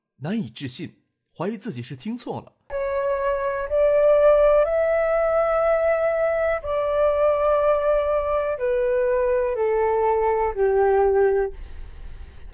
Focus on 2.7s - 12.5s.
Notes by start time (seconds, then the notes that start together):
2.70 C#5
3.69 D5
4.64 E5
6.62 D5
8.58 B4
9.55 A4
10.54 G4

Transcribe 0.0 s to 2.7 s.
难以置信，怀疑自己是听错了，